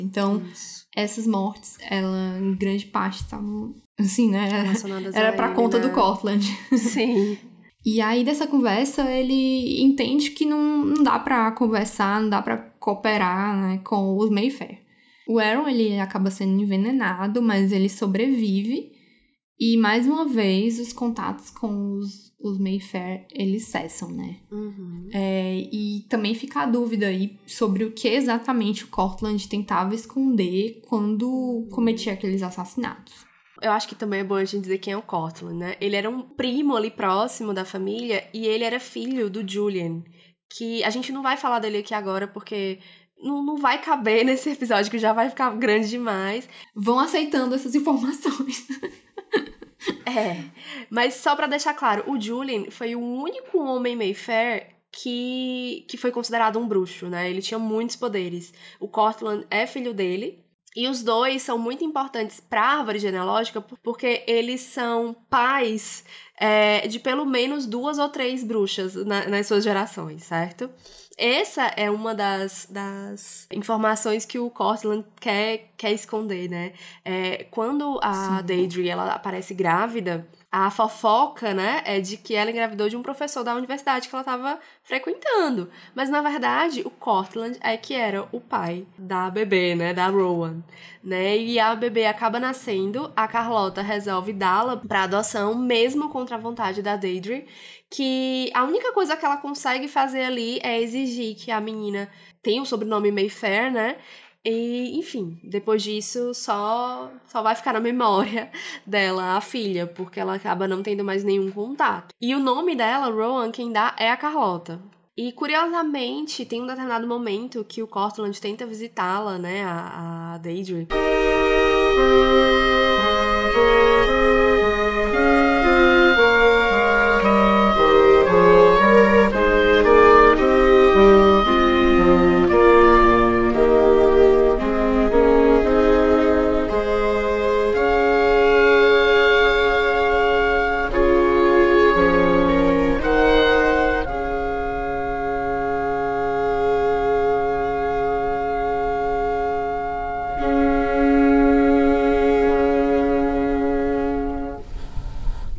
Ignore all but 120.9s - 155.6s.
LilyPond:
<<
  \new Staff \with { instrumentName = "oboe" } { \time 4/4 \tempo 4 = 57 dis''1 | f''2 dis''4 cis''4 | c''8 d''8 dis''2 d''4 | dis''1 |
f''2. cis''4~ | cis''4 fis''4 f''2~ | f''1~ | f''1 | }
  \new Staff \with { instrumentName = "viola" } { \time 4/4 ais'4 c''4. cis''8 dis''4~ | dis''4 cis''4. c''4 ais'8 | gis'4 g'4 f'2 | g'4 gis'2 c''4 |
cis''2. gis'4~ | gis'8 ais'8 c''4 cis''2~ | cis''1 | gis'1 | }
  \new Staff \with { instrumentName = "viola" } { \time 4/4 g'2 gis'2~ | gis'8 f'8 ais'4. g'8 gis'8 ais'8 | dis'2 c'4 ais4~ | ais4 c'8 cis'8 dis'4 gis'4~ |
gis'2. f'4 | cis'4 dis'4 gis'2~ | gis'1 | cis'1 | }
  \new Staff \with { instrumentName = "bassoon" } { \time 4/4 dis'4 c'4 gis8 ais8 c'8 gis8 | cis'8 c'8 ais8 gis8 g8 dis8 f8 g8 | gis8 ais8 c'8 g8 gis8 f8 ais8 ais,8 | dis4 gis8 ais8 c'4 gis4 |
cis'2. cis4 | f4 dis4 cis2~ | cis1 | cis'2 cis2 | }
>>